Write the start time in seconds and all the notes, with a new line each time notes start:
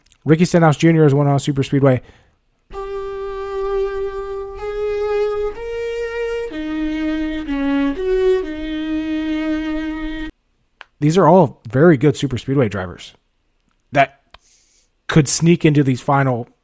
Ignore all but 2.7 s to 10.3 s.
2.73 G4
4.58 G#4
5.55 A#4
6.51 D#4
7.46 C#4
7.96 F#4
8.42 D#4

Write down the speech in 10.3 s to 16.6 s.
These are all very good super speedway drivers that could sneak into these final